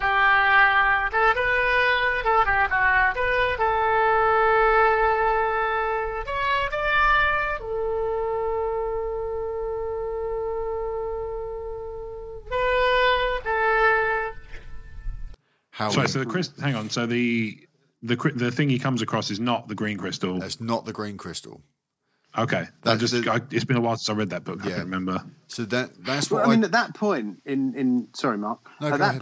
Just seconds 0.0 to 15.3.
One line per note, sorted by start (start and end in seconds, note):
0.00 1.10 G4
1.12 1.34 A4
1.35 2.24 B4
2.24 2.45 A4
2.45 2.68 G4
2.70 3.14 F#4
3.15 3.58 B4
3.58 6.26 A4
6.26 6.70 C#5
6.71 7.60 D5
7.60 12.50 A4
12.50 13.40 B4
13.45 14.34 A4